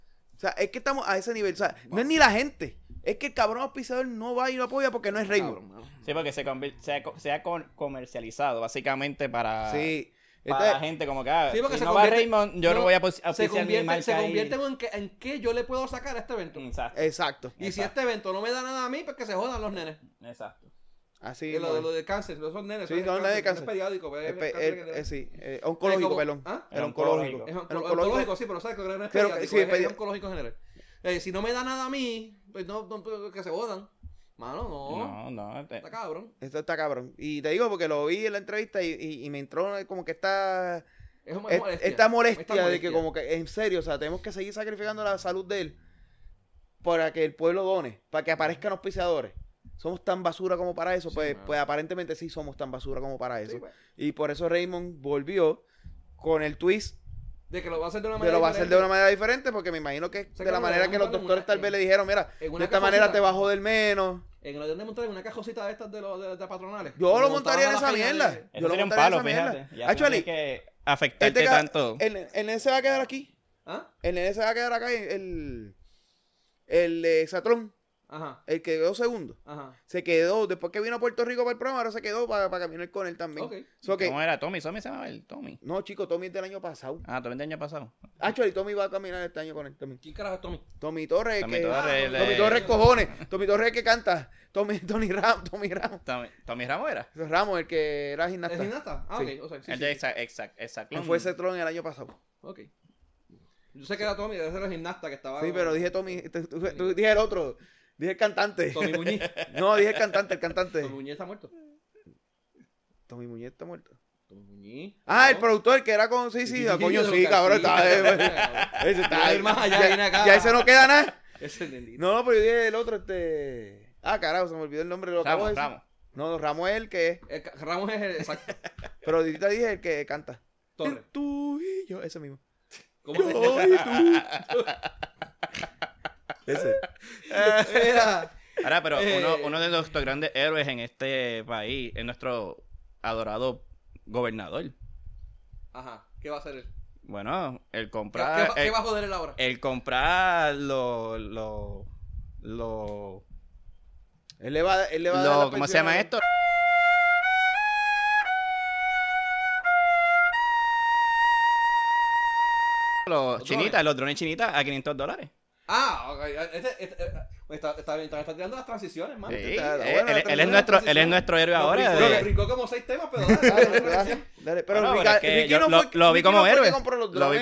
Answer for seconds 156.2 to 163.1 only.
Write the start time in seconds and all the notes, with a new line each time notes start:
156.20 F5
157.22 F#5
157.54 G#5
158.25 F#5
159.64 F5
160.32 A#5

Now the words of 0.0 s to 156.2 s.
O sea, es que estamos a ese nivel. O sea, no es ni la gente. Es que el cabrón auspiciador no va y no apoya porque no es mano. Sí, porque se, ha, se ha comercializado básicamente para, Sí. Para Entonces, la gente como que, ah, Sí, porque si se no va Raymond, yo no, voy a pos- se mi convierte, marca se convierte en que, en qué yo le puedo sacar a este evento. Exacto, Exacto. Y si este evento no me da nada a mí, pues que se jodan los nenes. exacto. Así. Y lo, no lo de cáncer, los son nenes. Sí, son no, de nada de no es cáncer. periódico, pues, es cáncer eh, que- eh, sí, eh, oncológico, como- perdón. ¿Ah? El El oncológico. oncológico. Es El onco- oncológico. oncológico, sí, pero sabes que no es Pero, pediátrico, sí, es, oncológico en general. Eh, si no me da nada a mí, pues no, no, que se jodan. Mano, no. No, no. te- Está cabrón. Esto está cabrón. Y te digo porque lo vi en la entrevista y, y- y me entró como que esta, Es una es- molestia. esta molestia Esta de que como que en serio, o sea, tenemos que seguir sacrificando la salud de él para que el pueblo done, para que aparezcan auspiciadores. Somos tan basura como para eso, Sí, pues, pues aparentemente sí somos tan basura como para eso. Sí, pues. Y por eso Raymond volvió con el twist De que lo va a hacer de una de manera lo va a hacer de diferente. una manera diferente, porque me imagino que sea, de la que manera que los doctores una- tal vez le dijeron, mira, de esta manera te va a joder menos. En el deben de montar en una cajosita de estas de los de, de patronales. Yo lo montaría en esa mierda. de- Yo Eso lo sería un montaría en palo, esa mierda. fíjate. Ya Actually, que afectarte Este ca- tanto. El, el nene se va a quedar aquí. ¿Ah? El nene se va a quedar acá. El, el de Satrón, Ajá, el que quedó segundo. ajá. Se quedó, después que vino a Puerto Rico para el programa, ahora se quedó para, para caminar con él también. Ok. So que- ¿Cómo era? Tommy, Tommy se llama el Tommy. no, chico, Tommy es del año pasado. Ah, Tommy del año pasado. Actually, Tommy va a caminar este año con él también. ¿Quién carajo es Tommy? Tommy Torres, Tommy que, Torres, el Tommy Torres cojones. Tommy Torres el que canta. Tommy, Tony Ram, Tommy Ramos. Tommy, Tommy Ramos era. Ramos, el que era ¿Es gimnasta. gimnasta? Ah, Sí. ok. O sea, sí, el sí, de sí. exact, exact, exact. Él fue Satrón el año pasado. Ok. Yo sé que era Tommy, debe ser el gimnasta que estaba. Sí, pero dije Tommy, tú, tú- tú- dije el otro. Dije el cantante. Tommy Muñiz. No, dije el cantante, el cantante. Tommy Muñiz está muerto. Tommy Muñiz está muerto. Tommy Muñiz. Ah, el productor que era con. Sí, sí, ah, coño, sí, los cabrón. Está, ese está Voy a ir más allá, ya, viene acá. ya ese no queda nada. Ese. No, no, pero yo dije el otro, este. Ah, carajo, se me olvidó el nombre. De Ramos, decir. Ramos. No, Ramos es el que es. Ramos es el. Exacto. Pero ahorita dije el que canta. Torres. El tú y yo, ese mismo. ¿Cómo Yo y tú. Ese. Era. Ahora, pero Eh. uno, uno de nuestros grandes héroes en este país es nuestro adorado gobernador. Ajá. ¿Qué va a hacer él? Bueno, el ¿Qué, comprar. qué va, qué el, va a joder él ahora? el comprar lo. lo. lo. Él le va, él le va a dar ¿Cómo se llama esto?